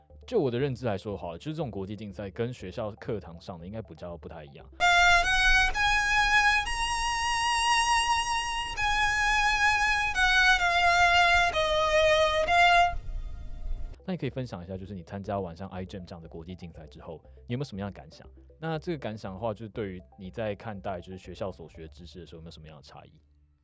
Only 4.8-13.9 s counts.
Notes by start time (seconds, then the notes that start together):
4.80 F5
5.23 F#5
5.74 G#5
6.65 A#5
8.76 G#5
10.14 F#5
10.59 F5
11.53 D#5
12.47 F5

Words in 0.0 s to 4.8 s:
就我的认知来说，好了，就是这种国际竞赛跟学校课堂上的应该比较不太一样。